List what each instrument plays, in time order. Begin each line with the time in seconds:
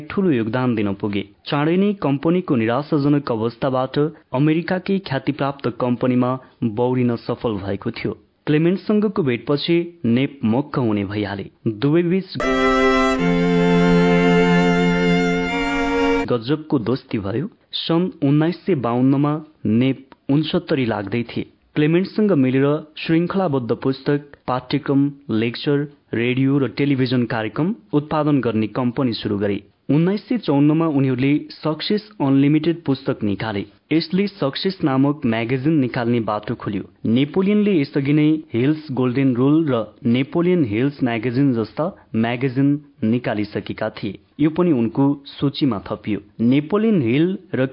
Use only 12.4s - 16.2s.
12.40 viola C4, cello C4, violin G4 E5
13.17 cello F3, violin A4 F5
15.48 cello A#3, viola C#4, violin A#4